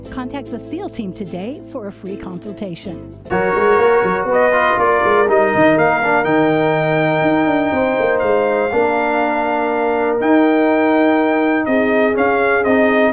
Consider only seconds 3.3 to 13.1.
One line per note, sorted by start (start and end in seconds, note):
3.30 3.54 F#3
3.30 4.52 F#4
3.30 4.29 A#4
3.30 4.26 C#5
3.55 3.77 G#3
3.77 4.02 A#3
4.03 4.24 F#3
4.24 4.73 B3
4.24 4.78 B4
4.32 4.79 D#5
4.52 5.25 F4
4.77 5.02 A#3
4.77 7.74 A#4
4.77 5.28 D5
5.04 5.27 G#3
5.27 5.52 G3
5.27 6.02 D#4
5.27 5.78 D#5
5.55 5.77 D#3
5.77 6.24 A#3
5.77 6.24 F5
6.02 6.24 D4
6.24 7.21 D#3
6.24 8.70 D#4
6.24 8.19 G5
7.21 7.46 D#4
7.46 7.71 D4
7.72 7.96 C4
7.72 8.72 C5
7.98 8.22 A#3
8.19 8.71 G#3
8.19 10.16 F5
8.71 10.20 A#3
8.71 10.19 D4
8.71 11.67 A#4
10.19 12.14 D#4
10.19 11.66 D#4
10.19 11.65 G5
11.65 12.16 C4
11.65 13.12 G#4
11.65 12.15 D#5
12.14 12.63 C#4
12.14 12.64 C#4
12.14 12.64 F5
12.64 13.12 C4
12.64 13.12 D#4
12.64 13.12 D#5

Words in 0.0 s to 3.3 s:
Contact the Thiel team today for a free consultation.